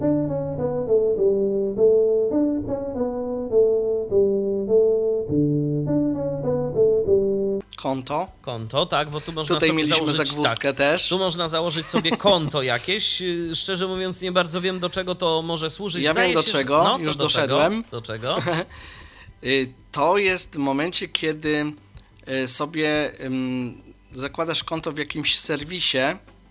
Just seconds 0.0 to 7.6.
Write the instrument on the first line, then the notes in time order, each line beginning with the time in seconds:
tuba
0.00 D4
0.28 C#4
0.58 B3
0.87 A3
1.17 G3
1.76 A3
2.30 D4
2.67 C#4
2.94 B3
3.50 A3
4.10 G3
4.67 A3
5.28 D3
5.86 D4
6.13 C#4
6.43 B3
6.74 A3
7.06 G3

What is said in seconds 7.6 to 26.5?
Konto. Konto, tak, bo tu można Tutaj sobie mieliśmy założyć, zagwózdkę tak, też. Tu można założyć sobie konto jakieś. Y, szczerze mówiąc, nie bardzo wiem, do czego to może służyć. Ja Zdaje wiem do się, czego, że... no, już do doszedłem. Do czego? Y, to jest w momencie, kiedy y, sobie zakładasz konto w jakimś serwisie,